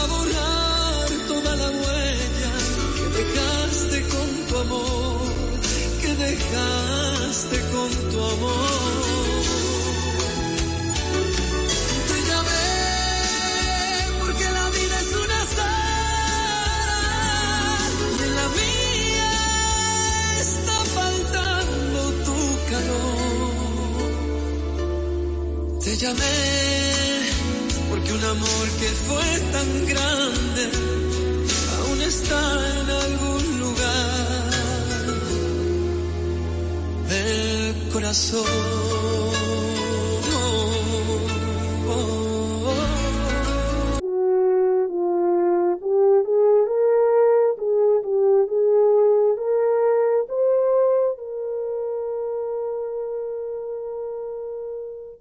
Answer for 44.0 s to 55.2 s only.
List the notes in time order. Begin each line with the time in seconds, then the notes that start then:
44.00 F#4
44.88 F4
45.81 G4
46.24 G#4
46.66 A#4
47.58 G#4
48.03 G4
48.47 G#4
49.37 A#4
50.28 C5
51.18 A#4